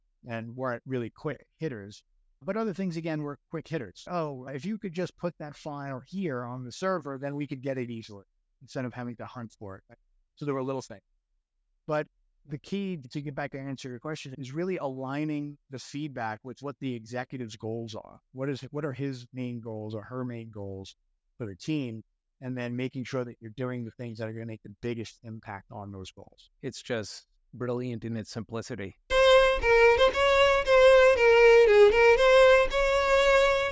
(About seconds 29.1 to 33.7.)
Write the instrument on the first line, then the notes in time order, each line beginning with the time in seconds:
violin
29.10 C5
29.61 A#4
29.97 C5
30.13 C#5
30.65 C5
31.16 A#4
31.66 G#4
31.91 A#4
32.16 C5
32.70 C#5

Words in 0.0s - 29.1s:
and weren't really quick hitters. But other things, again, were quick hitters. Oh, if you could just put that file here on the server, then we could get it easily instead of having to hunt for it. So there were little things. But the key to get back to answer your question is really aligning the feedback with what the executive's goals are. What is what are his main goals or her main goals for the team? And then making sure that you're doing the things that are going to make the biggest impact on those goals. It's just brilliant in its simplicity.